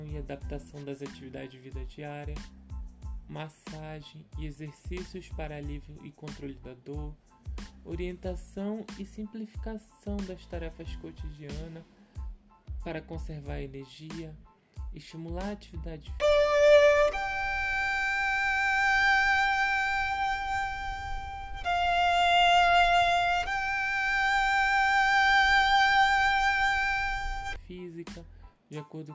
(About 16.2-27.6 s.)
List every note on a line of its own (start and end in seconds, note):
16.20 17.11 D5
17.13 21.63 G5
21.63 23.45 F5
23.46 27.55 G5